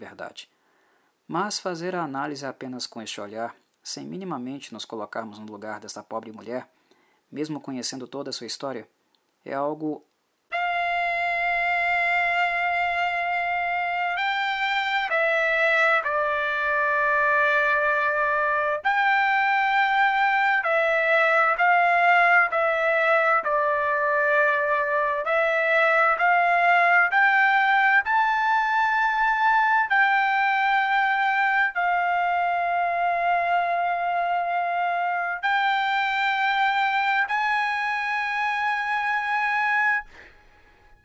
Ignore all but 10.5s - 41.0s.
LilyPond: \new Staff \with { instrumentName = "trumpet" } { \time 4/4 \tempo 4 = 65 f''1 | g''4 e''4 d''2~ | d''4 g''2 e''4 | f''4 e''4 d''2 |
e''4 f''4 g''4 a''4~ | a''4 g''2 f''4~ | f''2. g''4~ | g''4 gis''2. | }